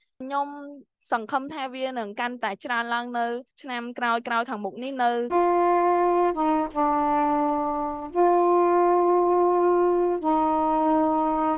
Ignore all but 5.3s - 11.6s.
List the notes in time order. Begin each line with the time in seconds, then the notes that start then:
5.30 F4
6.33 D#4
6.71 D4
8.10 F4
10.19 D#4